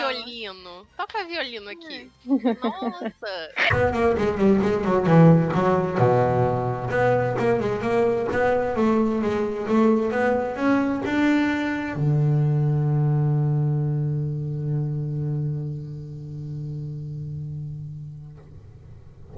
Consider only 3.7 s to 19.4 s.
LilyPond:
\new Staff \with { instrumentName = "double bass" } { \time 4/4 \tempo 4 = 131 b8 ais8 gis8 g8 gis8 fis8 e4 | fis4 b,2 b4 | ais8 gis8 ais4 b4 a4 | gis4 a4 b4 cis'4 |
d'2 d2~ | d1~ | d1~ | d1 | }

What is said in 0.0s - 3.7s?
violino. Toca violino aqui. Nossa.